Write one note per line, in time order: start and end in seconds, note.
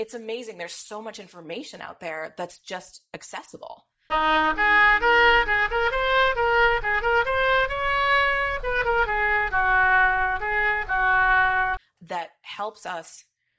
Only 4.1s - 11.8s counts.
4.10 4.54 D#4
4.56 5.00 G#4
5.00 5.46 A#4
5.46 5.68 G#4
5.70 5.91 A#4
5.91 6.35 C5
6.35 6.80 A#4
6.83 7.02 G#4
7.02 7.24 A#4
7.25 7.69 C5
7.69 8.59 C#5
8.63 8.85 B4
8.85 9.06 A#4
9.06 9.51 G#4
9.51 10.40 F#4
10.40 10.85 G#4
10.88 11.77 F#4